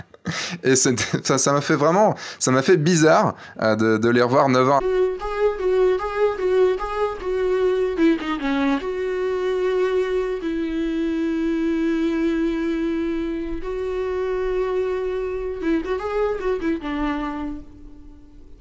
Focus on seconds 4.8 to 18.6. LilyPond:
\new Staff \with { instrumentName = "viola" } { \time 4/4 \tempo 4 = 150 fis'4 gis'4 fis'4 gis'4 | fis'4 gis'4 fis'2 | e'8 dis'8 cis'4 fis'2~ | fis'2 e'2~ |
e'1~ | e'2 fis'2~ | fis'2. e'8 fis'8 | gis'4 fis'8 e'8 d'2 | }